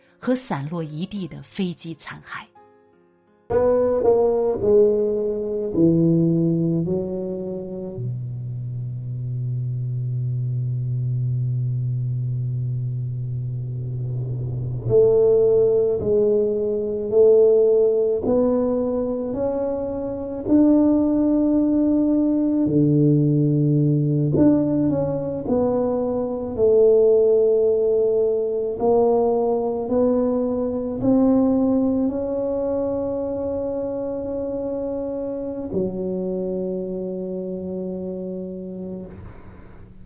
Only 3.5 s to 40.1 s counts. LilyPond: \new Staff \with { instrumentName = "tuba" } { \time 4/4 \tempo 4 = 54 b8 ais8 gis4 e4 fis4 | b,1~ | b,2~ b,16 a4 gis8.~ | gis16 a4 b4 cis'4 d'8.~ |
d'4~ d'16 d4. d'8 cis'8 b16~ | b8. a2 ais4 b16~ | b8. c'4 cis'2~ cis'16~ | cis'4 fis2. | }